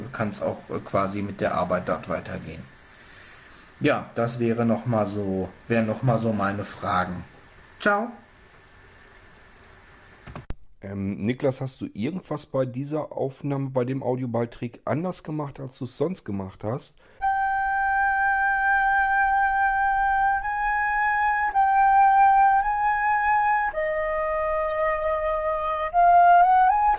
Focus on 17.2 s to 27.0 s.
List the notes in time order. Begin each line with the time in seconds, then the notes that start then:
17.20 G5
20.41 G#5
21.53 G5
22.61 G#5
23.73 D#5
25.91 F5
26.42 F#5
26.69 G#5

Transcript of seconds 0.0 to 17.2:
kann es auch äh, quasi mit der Arbeit dort weitergehen. Ja, das wäre noch mal so, wären noch mal so meine Fragen. Ciao. Ähm, Niklas, hast du irgendwas bei dieser Aufnahme, bei dem Audiobeitrag anders gemacht, als du es sonst gemacht hast?